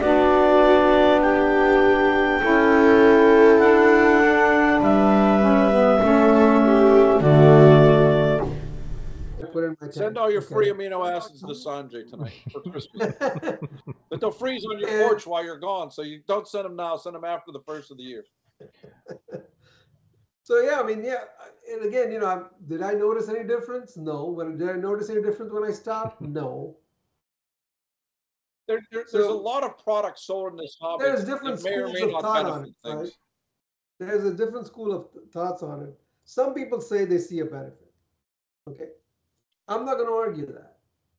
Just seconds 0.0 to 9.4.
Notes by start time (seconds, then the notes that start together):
0.00 B3 D4 F#4 D5
1.21 G4 G5
2.40 C#4 E4 A4
3.59 D4 F#5
4.25 D4
4.80 G3 B4 E5
5.40 C#4
5.71 B3
6.02 A3 C#4 A4
6.65 G4
7.19 D3 A3 F#4 D5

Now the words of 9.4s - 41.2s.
put it in my tank. Send all your Okay. free amino acids to Sanjay tonight for Christmas. But they'll freeze on your And- porch while you're gone. So you don't send them now. Send them after the first of the year. so yeah, I mean, yeah, and again, you know, I- did I notice any difference? No. But did I notice any difference when I stopped? No. There, there, there's a lot of products sold in this hobby. There's different that may or schools may of thought on it, right? There's a different school of th- thoughts on it. Some people say they see a benefit. Okay. I'm not going to argue that